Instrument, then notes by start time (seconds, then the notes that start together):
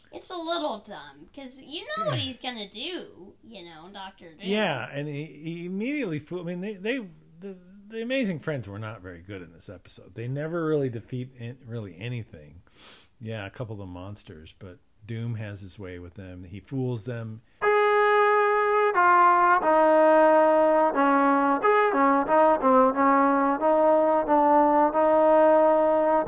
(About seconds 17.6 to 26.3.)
trombone
17.62 G#4
18.94 F4
19.62 D#4
20.94 C#4
21.62 G#4
21.92 C#4
22.26 D#4
22.61 C4
22.94 C#4
23.60 D#4
24.26 D4
24.92 D#4